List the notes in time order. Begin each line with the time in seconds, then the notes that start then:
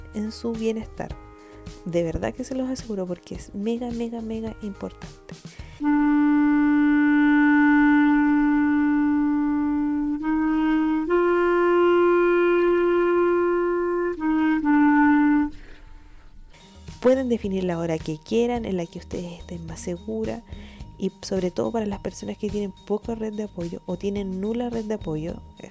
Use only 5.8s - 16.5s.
5.80 D4
10.20 D#4
11.06 F4
14.16 D#4
14.61 D4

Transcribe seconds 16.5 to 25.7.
Pueden definir la hora que quieran, en la que ustedes estén más seguras y sobre todo para las personas que tienen poca red de apoyo o tienen nula red de apoyo, eh,